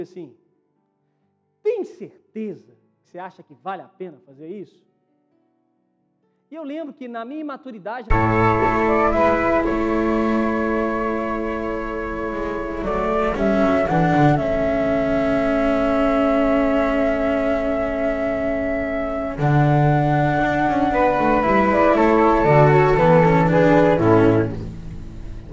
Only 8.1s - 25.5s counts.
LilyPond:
<<
  \new Staff \with { instrumentName = "flute" } { \time 4/4 \tempo 4 = 117 cis''4. d''8 e''4 cis''4~ | cis''1~ | cis''4~ cis''16 d''4 e''4 fis''8.~ | fis''16 e''2.~ e''8.~ |
e''1~ | e''2 fis''2~ | fis''2 e''8 d''8 cis''4 | d''8 cis''8 b'8 a'8 b'4 a'4 | }
  \new Staff \with { instrumentName = "flute" } { \time 4/4 a'2 b'4 a'4~ | a'1~ | a'1~ | a'1~ |
a'1~ | a'1~ | a'4 b'2 a'4~ | a'2 gis'4 e'4 | }
  \new Staff \with { instrumentName = "cello" } { \time 4/4 e'1~ | e'1~ | e'4~ e'16 a4 cis'4 d'8.~ | d'16 cis'2.~ cis'8.~ |
cis'1~ | cis'2 d'2~ | d'2 e'2 | fis'4 b8 cis'8 d'4 cis'4 | }
  \new Staff \with { instrumentName = "double bass" } { \time 4/4 a,4 a4 gis4 a4~ | a1~ | a16 gis4 fis4 g8 fis8 e8 d16~ | d16 a2.~ a8.~ |
a1~ | a2 d2 | d'8 cis'8 b8 a8 g8 gis8 a4 | d4 e2 a,4 | }
>>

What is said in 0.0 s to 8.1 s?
assim: Tem certeza que você acha que vale a pena fazer isso? E eu lembro que na minha imaturidade